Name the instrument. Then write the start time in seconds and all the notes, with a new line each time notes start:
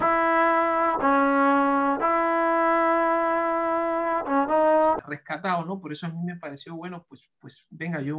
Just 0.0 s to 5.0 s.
trombone
0.00 E4
1.01 C#4
2.00 E4
4.25 C#4
4.47 D#4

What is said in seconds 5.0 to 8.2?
rescatado, ¿no? Por eso a mí me pareció, bueno, pues, pues venga, yo